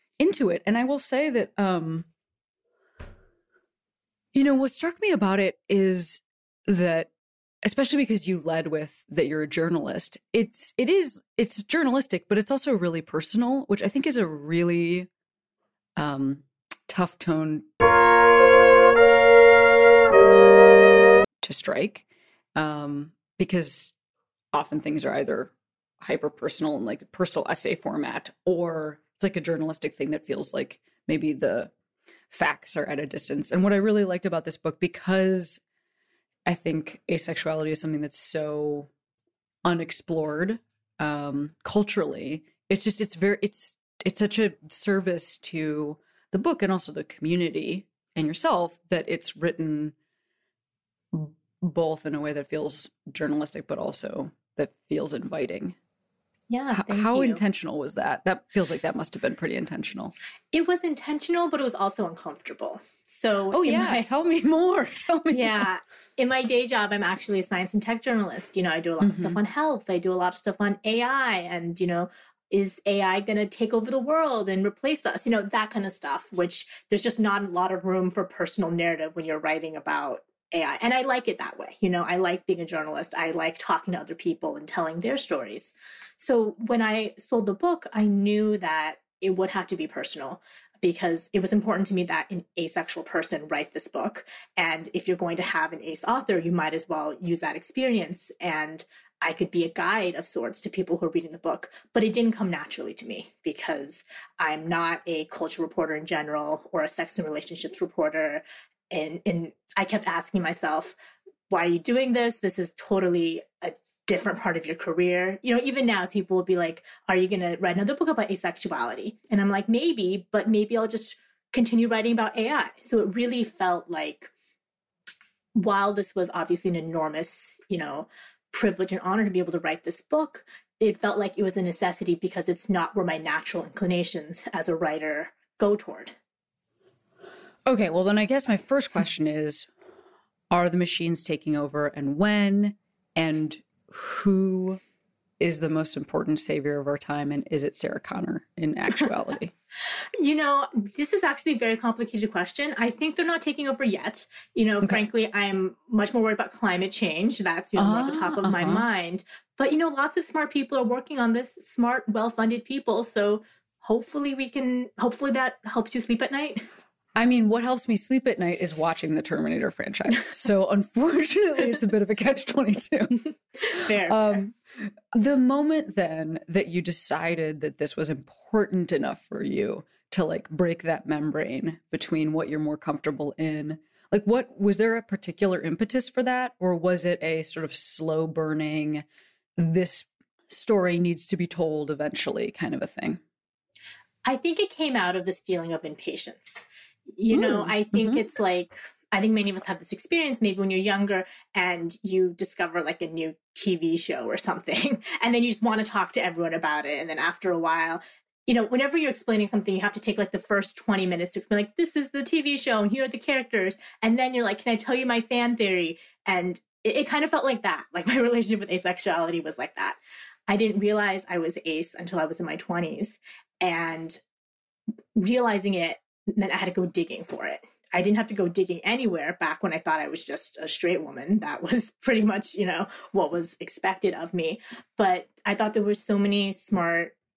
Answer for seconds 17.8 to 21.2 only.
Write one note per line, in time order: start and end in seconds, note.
17.80 20.10 A#3
17.80 18.95 F4
17.80 18.36 A#4
17.80 18.95 C#5
18.38 18.95 C5
18.95 20.10 A#4
18.95 21.24 C#5
18.95 20.11 F5
20.10 21.24 G3
20.10 21.24 A#3
20.10 21.24 D#5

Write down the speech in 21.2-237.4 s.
to strike um because often things are either hyper personal and like personal essay format or it's like a journalistic thing that feels like maybe the facts are at a distance. And what i really liked about this book because i think asexuality is something that's so unexplored um, culturally. It's just it's very it's it's such a service to the book and also the community and yourself that it's written both in a way that feels journalistic but also that feels inviting. Yeah. H- how you. intentional was that? That feels like that must have been pretty intentional. It was intentional, but it was also uncomfortable. So, oh yeah, my, tell me more. Tell me. Yeah, more. in my day job, I'm actually a science and tech journalist. You know, I do a lot mm-hmm. of stuff mm-hmm. on health. I do a lot of stuff on AI, and you know, is AI going to take over the world and replace us? You know, that kind of stuff. Which there's just not a lot of room for personal narrative when you're writing about AI. And I like it that way. You know, I like being a journalist. I like talking to other people and telling their stories. So when I sold the book, I knew that it would have to be personal because it was important to me that an asexual person write this book. And if you're going to have an ace author, you might as well use that experience. And I could be a guide of sorts to people who are reading the book, but it didn't come naturally to me because I'm not a culture reporter in general or a sex and relationships reporter. And, and I kept asking myself, why are you doing this? This is totally a different part of your career. You know, even now people will be like, are you going to write another book about asexuality? And I'm like, maybe, but maybe I'll just continue writing about AI. So it really felt like while this was obviously an enormous, you know, privilege and honor to be able to write this book, it felt like it was a necessity because it's not where my natural inclinations as a writer go toward. Okay, well, then I guess my first question is Are the machines taking over and when? And who is the most important savior of our time and is it Sarah Connor in actuality? you know, this is actually a very complicated question. I think they're not taking over yet. You know, okay. frankly, I'm much more worried about climate change. That's, you know, more at the top of uh-huh. my mind. But, you know, lots of smart people are working on this, smart, well funded people. So hopefully we can hopefully that helps you sleep at night I mean, what helps me sleep at night is watching the Terminator franchise. So unfortunately, it's a bit of a catch 22. Fair. Um, the moment then that you decided that this was important enough for you to like break that membrane between what you're more comfortable in, like what was there a particular impetus for that? Or was it a sort of slow burning, this story needs to be told eventually kind of a thing? I think it came out of this feeling of impatience. You know, I think mm-hmm. it's like, I think many of us have this experience maybe when you're younger and you discover like a new TV show or something, and then you just want to talk to everyone about it. And then after a while, you know, whenever you're explaining something, you have to take like the first 20 minutes to explain, like, this is the TV show and here are the characters. And then you're like, can I tell you my fan theory? And it, it kind of felt like that. Like my relationship with asexuality was like that. I didn't realize I was ace until I was in my 20s. And realizing it meant I had to go digging for it. I didn't have to go digging anywhere back when I thought I was just a straight woman. That was pretty much, you know, what was expected of me. But I thought there were so many smart